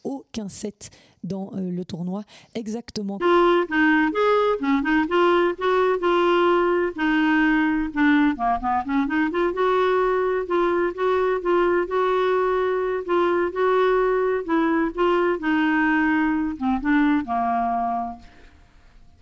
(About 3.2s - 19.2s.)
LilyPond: \new Staff \with { instrumentName = "clarinet" } { \time 4/4 \tempo 4 = 128 f'4 dis'4 gis'4 cis'8 dis'8 | f'4 fis'4 f'2 | dis'2 d'4 ais8 b8 | cis'8 dis'8 f'8 fis'2 f'8~ |
f'8 fis'4 f'4 fis'4.~ | fis'4 f'4 fis'2 | e'4 f'4 dis'2~ | dis'8 c'8 d'4 ais2 | }